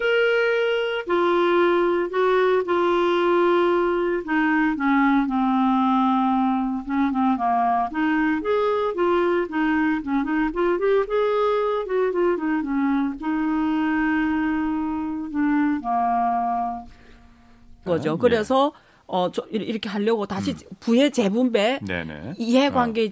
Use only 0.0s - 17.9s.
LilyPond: \new Staff \with { instrumentName = "clarinet" } { \time 4/4 \tempo 4 = 114 ais'2 f'2 | fis'4 f'2. | dis'4 cis'4 c'2~ | c'4 cis'8 c'8 ais4 dis'4 |
gis'4 f'4 dis'4 cis'8 dis'8 | f'8 g'8 gis'4. fis'8 f'8 dis'8 | cis'4 dis'2.~ | dis'4 d'4 ais2 | }